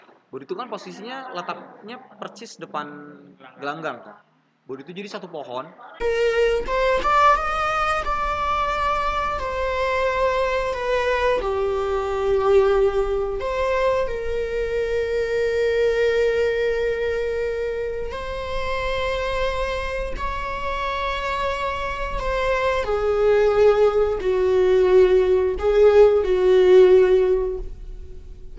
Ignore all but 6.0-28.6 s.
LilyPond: \new Staff \with { instrumentName = "viola" } { \time 4/4 \tempo 4 = 89 ais'4 c''8 d''8 dis''4 d''4~ | d''4 c''2 b'4 | g'2. c''4 | ais'1~ |
ais'2 c''2~ | c''4 cis''2. | c''4 gis'2 fis'4~ | fis'4 gis'4 fis'2 | }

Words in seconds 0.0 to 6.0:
Body itu kan posisinya letaknya persis depan gelanggang kan. Body itu jadi satu pohon.